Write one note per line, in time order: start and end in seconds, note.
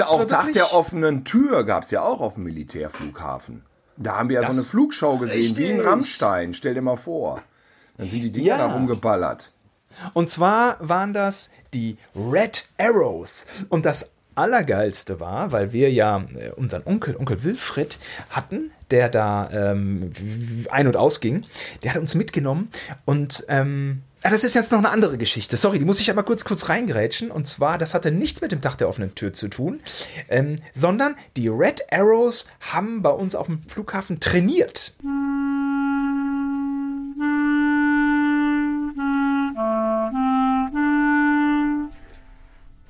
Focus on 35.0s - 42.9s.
35.00 37.17 C#4
37.17 38.92 D4
38.94 39.53 C#4
39.53 40.11 A3
40.11 40.69 C4
40.71 41.88 D4